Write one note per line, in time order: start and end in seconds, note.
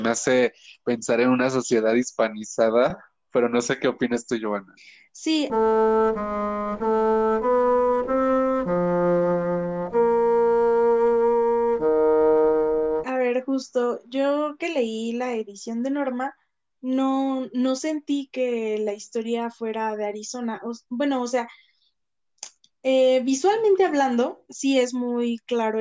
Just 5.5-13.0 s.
5.50 6.12 A3
6.14 6.77 G#3
6.79 7.40 A3
7.40 8.03 B3
8.07 8.65 C4
8.65 9.90 F3
9.91 11.78 A#3
11.78 13.03 D#3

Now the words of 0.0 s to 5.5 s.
me hace pensar en una sociedad hispanizada, pero no sé qué opinas tú, Giovanna. Sí,